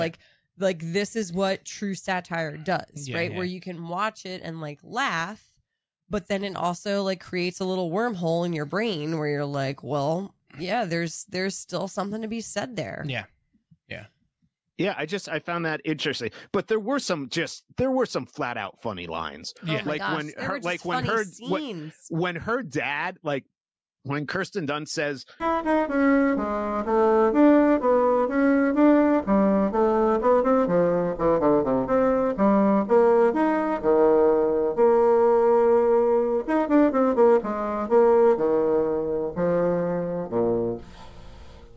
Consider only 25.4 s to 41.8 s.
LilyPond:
\new Staff \with { instrumentName = "bassoon" } { \time 4/4 \tempo 4 = 125 e'8 dis'8 cis'4 gis4 a4 | d'4 b4 cis'4 d'4 | g4 a4 b8 c'8 f4 | e8 d8 c8 c'4 g4 ais8~ |
ais8 dis'4 dis2 ais8~ | ais2. dis'8 d'8 | c'8 ais8 gis4 ais4 dis4~ | dis4 f2 ais,4 | }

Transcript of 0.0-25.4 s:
Like, like this is what true satire does, Yeah, right? yeah. Where you can watch it and like laugh, but then it also like creates a little wormhole in your brain where you're like, well, yeah, there's there's still something to be said there. yeah yeah, Yeah, I just I found that interesting. But there were some just there were some flat out funny lines. Yeah. Oh my Like gosh, when her- like when funny her- when- when her dad, like when Kirsten Dunst says,